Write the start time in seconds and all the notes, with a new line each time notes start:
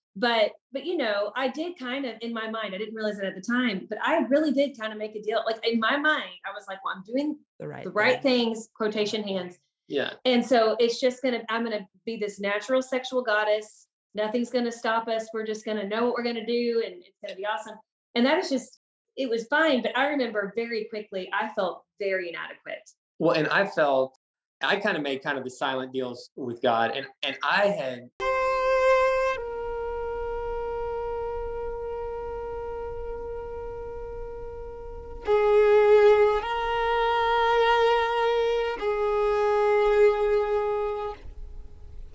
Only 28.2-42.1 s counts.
28.20 C5
29.36 A#4
35.25 G#4
36.42 A#4
38.79 G#4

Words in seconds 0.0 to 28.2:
but but you know i did kind of in my mind i didn't realize it at the time but i really did kind of make a deal. Like in my mind i was like well i'm doing the right the right things quotation hands. Yeah. And so it's just gonna i'm gonna be this natural sexual goddess. Nothing's gonna stop us. We're just gonna know what we're gonna do and it's gonna be awesome. And that is just it was fine but i remember very quickly i felt very inadequate. Well and i felt i kind of made kind of the silent deals with god and and i had